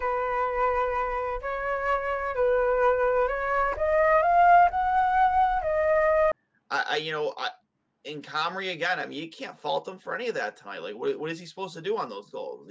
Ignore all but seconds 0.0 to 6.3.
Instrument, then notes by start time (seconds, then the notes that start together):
flute
0.00 B4
1.41 C#5
2.35 B4
3.28 C#5
3.76 D#5
4.22 F5
4.70 F#5
5.61 D#5